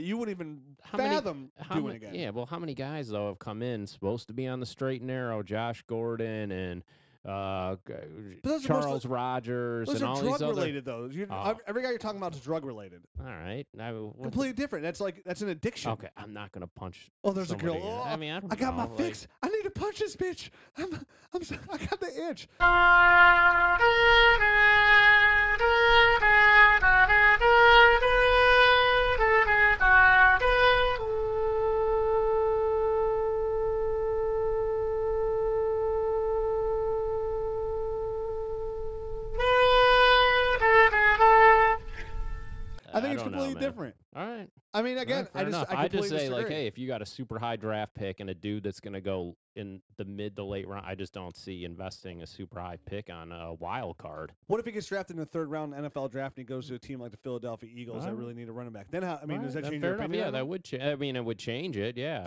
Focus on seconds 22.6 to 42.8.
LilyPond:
\new Staff \with { instrumentName = "oboe" } { \time 4/4 \tempo 4 = 100 f'2 ais'4 gis'4~ | gis'4 ais'4 gis'4 fis'8 gis'8 | ais'4 b'2 a'8 gis'8 | fis'4 b'4 a'2~ |
a'1~ | a'1~ | a'1 | b'2 a'8 gis'8 a'4 | }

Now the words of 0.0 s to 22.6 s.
you wouldn't even How many- fathom How doing many, again. Yeah, well, how many guys though have come in supposed to be on the straight and narrow? Josh Gordon and uh, Charles mostly- Rogers Those and are all drug these other. related though. You- Oh. Every guy you're talking about is drug related. All right, I, Completely different. That's like that's an addiction. Okay, I'm not gonna punch. Oh, there's a girl. Oh, I mean, I, I got my like, fix. I need to punch this bitch. I'm, I'm, I got the itch.